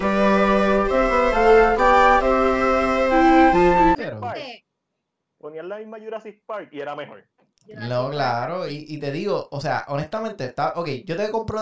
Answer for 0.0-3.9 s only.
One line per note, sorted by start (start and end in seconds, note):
0.00 0.87 G3
0.00 1.30 G4
0.00 0.87 B4
0.00 0.89 D5
0.87 1.09 C4
0.87 1.75 C5
0.87 1.33 E5
1.09 1.31 B3
1.32 1.75 A3
1.32 1.76 A4
1.32 1.77 F5
1.75 2.19 B3
1.75 3.08 G4
1.75 2.21 D5
1.75 2.20 G5
2.19 3.52 C4
2.19 3.95 C5
2.19 3.09 E5
3.09 3.52 E4
3.09 3.53 G5
3.52 3.95 F3
3.52 3.74 F4
3.52 3.95 A5
3.79 3.95 E4